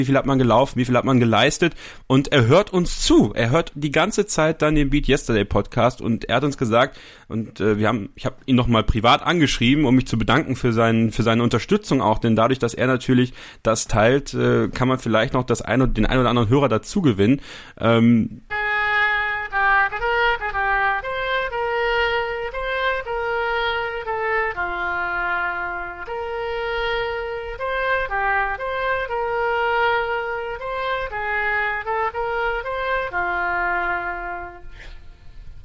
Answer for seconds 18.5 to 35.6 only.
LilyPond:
\new Staff \with { instrumentName = "oboe" } { \time 4/4 \tempo 4 = 119 gis'2 g'8. gis'16 ais'8. gis'16 | g'4 c''4 ais'2 | c''4 ais'2 a'4 | f'2. ais'4~ |
ais'2 c''4 g'4 | c''4 ais'2. | c''4 gis'4. a'8 ais'4 | c''4 f'2. | }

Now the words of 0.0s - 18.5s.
wie viel hat man gelaufen, wie viel hat man geleistet. Und er hört uns zu. Er hört die ganze Zeit dann den Beat Yesterday Podcast und er hat uns gesagt, und äh, wir haben, ich habe ihn nochmal privat angeschrieben, um mich zu bedanken für, seinen, für seine Unterstützung auch, denn dadurch, dass er natürlich das teilt, äh, kann man vielleicht noch das ein, den ein oder anderen Hörer dazu gewinnen. Ähm,